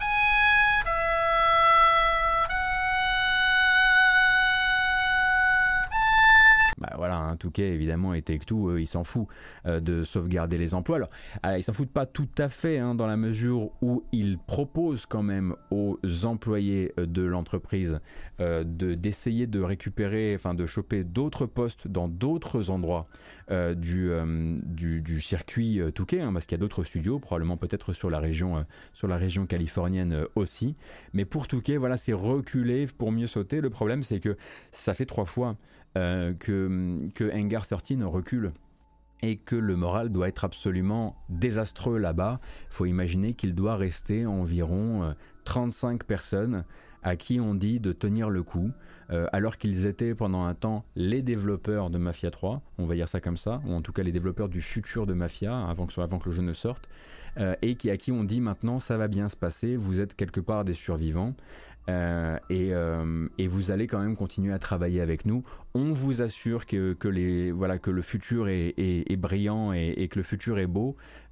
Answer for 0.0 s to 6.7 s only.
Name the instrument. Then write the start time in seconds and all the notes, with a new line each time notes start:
oboe
0.00 G#5
0.85 E5
2.49 F#5
5.91 A5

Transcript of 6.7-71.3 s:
Bah voilà, tout cas évidemment et Take Two, il s'en fout euh, de sauvegarder les emplois. Alors, alors ils s'en foutent pas tout à fait hein, dans la mesure où ils proposent quand même aux employés euh, de l'entreprise euh, d'essayer de, récupérer, enfin de choper d'autres postes dans d'autres endroits euh, du, du, circuit Touquet, hein, parce qu'il y a d'autres studios, probablement peut-être sur la région, sur la région californienne aussi. Mais pour Touquet, voilà, c'est reculer pour mieux sauter. Le problème, c'est que ça fait trois fois que, que Hangar 13 recule et que le moral doit être absolument désastreux là-bas. Il faut imaginer qu'il doit rester environ 35 personnes à qui on dit de tenir le coup, euh, alors qu'ils étaient pendant un temps les développeurs de Mafia 3, on va dire ça comme ça, ou en tout cas les développeurs du futur de Mafia, avant que, le jeu ne sorte, euh, et qui, à qui on dit maintenant ça va bien se passer, vous êtes quelque part des survivants, euh, et, vous allez quand même continuer à travailler avec nous. On vous assure que, le futur est, brillant et, que le futur est beau